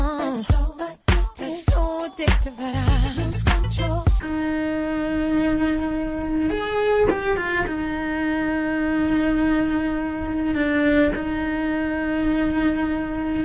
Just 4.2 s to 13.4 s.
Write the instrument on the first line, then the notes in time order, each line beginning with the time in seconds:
cello
4.21 D#4
6.50 G#4
7.10 G4
7.36 F4
7.66 D#4
10.54 D4
11.15 D#4